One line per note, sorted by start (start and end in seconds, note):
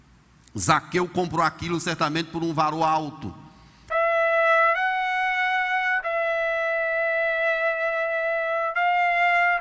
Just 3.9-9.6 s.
3.90 4.75 E5
4.75 6.01 F#5
6.03 8.75 E5
8.75 9.59 F5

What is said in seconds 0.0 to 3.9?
Zaqueu comprou aquilo certamente por um valor alto.